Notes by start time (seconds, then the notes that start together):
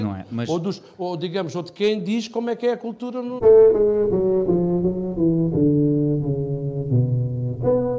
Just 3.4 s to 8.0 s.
3.41 A3
3.73 G#3
4.11 F#3
4.47 F3
4.82 F#3
5.16 E3
5.53 D3
6.21 C#3
6.90 B2
7.63 B3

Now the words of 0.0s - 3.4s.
Não é, mas... ou, dos, ou, digamos, ou de quem diz como é que é a cultura no,